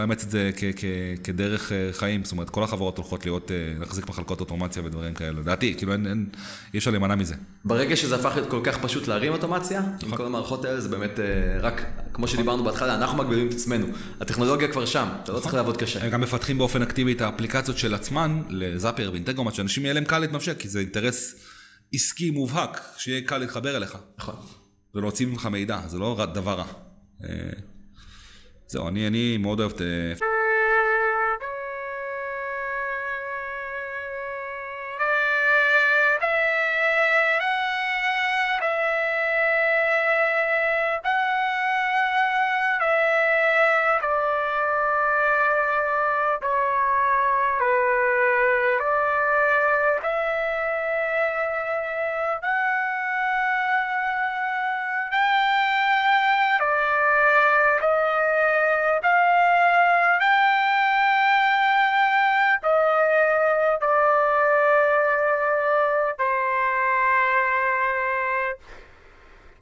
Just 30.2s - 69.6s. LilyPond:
\new Staff \with { instrumentName = "trumpet" } { \time 4/4 \tempo 4 = 50 a'4 cis''2. | d''4 e''4 fis''4 e''4~ | e''4 fis''4. e''4 d''8~ | d''4. cis''4 b'4 d''8~ |
d''8 e''2 fis''4.~ | fis''8. g''4~ g''16 d''4 dis''4 | f''4 g''2 dis''4 | d''2 c''2 | }